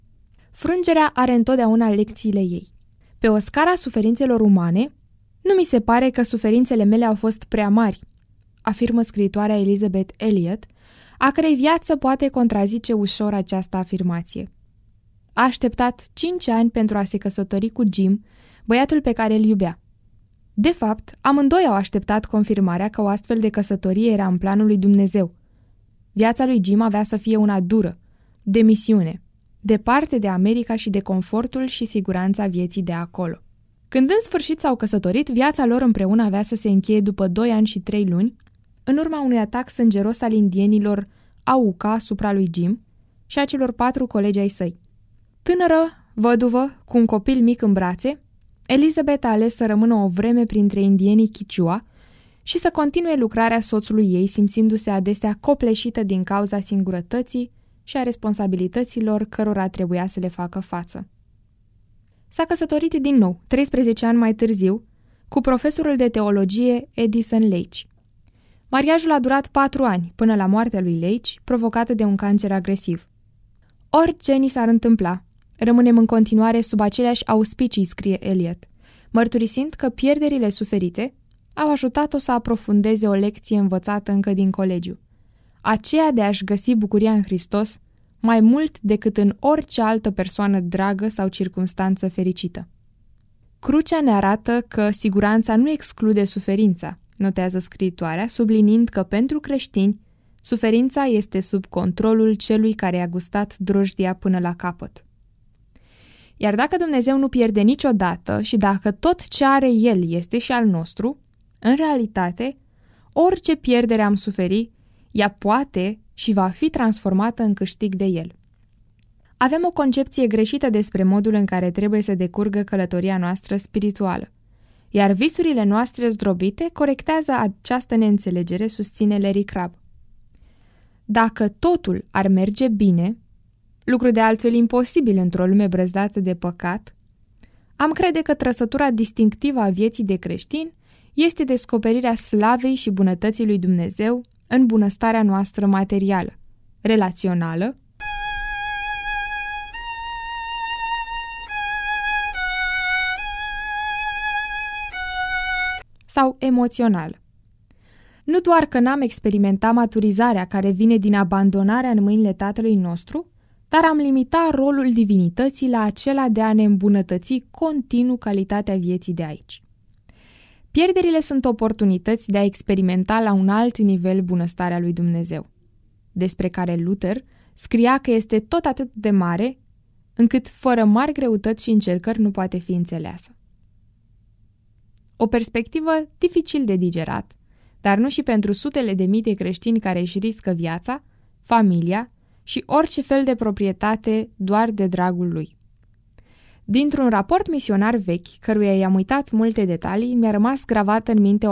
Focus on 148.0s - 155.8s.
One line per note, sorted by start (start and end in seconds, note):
148.00 149.73 G#5
149.73 151.47 A#5
151.48 152.33 G#5
152.33 153.17 F#5
153.17 154.91 G#5
154.92 155.79 F#5